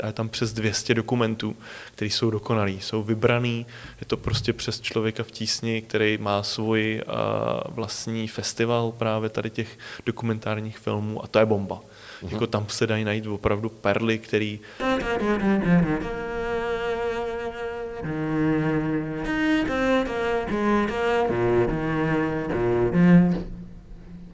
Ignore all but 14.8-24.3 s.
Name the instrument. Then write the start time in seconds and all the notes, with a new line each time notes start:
cello
14.80 C4
15.00 A#3
15.19 G#3
15.40 G3
15.64 F3
15.83 D#3
16.01 A#3
18.03 D#3
19.25 D#4
19.68 C4
20.06 A#3
20.50 G#3
20.88 A#3
21.29 A#2
21.68 D#3
22.52 A#2
22.92 F3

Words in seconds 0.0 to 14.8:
a je tam přes 200 dokumentů, které jsou dokonalý, jsou vybraný, je to prostě přes člověka v tísni, který má svůj uh, vlastní festival právě tady těch dokumentárních filmů a to je bomba. Uh-huh. Jako tam se dají najít opravdu perly, který